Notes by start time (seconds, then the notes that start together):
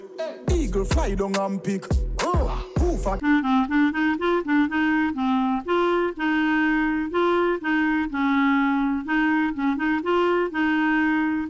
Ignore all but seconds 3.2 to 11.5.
3.21 D4
3.42 C4
3.68 D4
3.92 D#4
4.18 F4
4.44 D4
4.68 D#4
5.13 C4
5.65 F4
6.16 D#4
7.10 F4
7.60 D#4
8.10 C#4
9.04 D#4
9.54 C#4
9.76 D#4
10.02 F4
10.50 D#4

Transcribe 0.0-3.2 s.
Eagle fly down and pick. Poof a